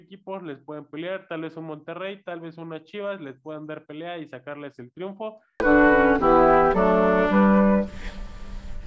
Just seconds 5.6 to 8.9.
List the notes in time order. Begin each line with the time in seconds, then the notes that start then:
5.60 D3 D4 F#4 B4
5.91 C#4
6.19 E3 B3 E4 G4
6.73 F#3 A3 D4 A4
7.28 G3 B4